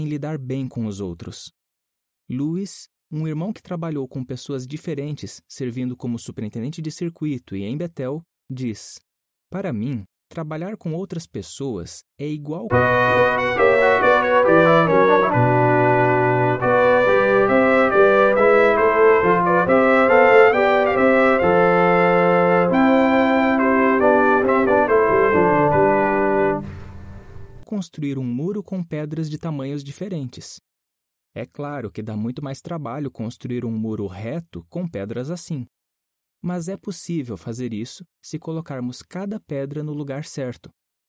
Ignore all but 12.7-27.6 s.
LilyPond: <<
  \new Staff \with { instrumentName = "trumpet" } { \time 4/4 \tempo 4 = 138 dis''4. fis''8 e''4 d''8 cis''8 | d''4 cis''4 b'2~ | b'4 d''2 e''4 | d''4 e''4 c''4. d''8 |
e''4 f''4 g''8. f''16 e''4 | f''2. g''4~ | g''4 c''4 d''4 e''8 d''8 | c''2 b'2 | }
  \new Staff \with { instrumentName = "horn" } { \time 4/4 b'2 cis''4 b'4~ | b'4 ais'4 fis'2~ | fis'4 b'2 c''4 | b'2 a'4. b'8 |
c''2 d''4 c''4~ | c''1~ | c''4 g'2. | a'2 g'2 | }
  \new Staff \with { instrumentName = "trombone" } { \time 4/4 fis'2 g'8 fis'4. | g'8 e'8 cis'8 d'16 e'16 d'2~ | d'4 fis'4 g'2~ | g'4 e'2 f'4 |
g'4 a'4 g'2 | a'2. e'4~ | e'2 d'4 c'8 d'8 | e'4 d'2. | }
  \new Staff \with { instrumentName = "tuba" } { \time 4/4 b,4 b4 ais4 b4 | e4 fis4 b,2~ | b,4 b4 g4 c'4 | g4 gis4 a4 f4 |
c'4 b8 a8 b4 c'4 | f2. c'4~ | c'2 b4 c'8 b8 | a8 g8 f8 d8 g2 | }
>>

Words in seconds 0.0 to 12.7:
lidar bem com os outros? Luiz, um irmão que trabalhou com pessoas diferentes, servindo como superintendente de circuito e em Betel, diz: Para mim, trabalhar com outras pessoas é igual